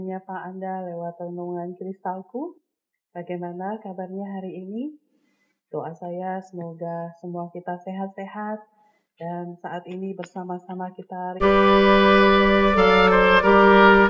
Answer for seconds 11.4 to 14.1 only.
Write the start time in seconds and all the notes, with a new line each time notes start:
11.40 G3 G4 B4 D5
12.74 F#3 A4 F5
13.10 C5
13.42 G3 G4 A#4